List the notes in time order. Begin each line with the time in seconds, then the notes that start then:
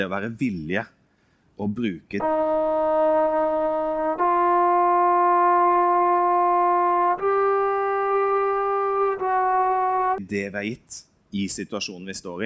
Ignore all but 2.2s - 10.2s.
2.20 D#4
4.18 F4
7.18 G4
9.19 F#4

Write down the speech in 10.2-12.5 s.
det vi er gitt, i situasjonen vi står